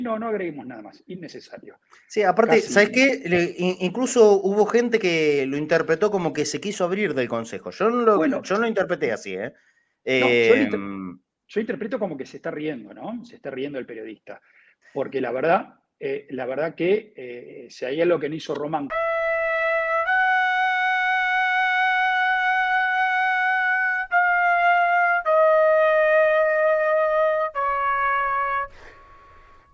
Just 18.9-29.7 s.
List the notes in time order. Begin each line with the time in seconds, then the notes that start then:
18.90 E5
20.05 F#5
24.11 F5
25.25 D#5
27.54 C#5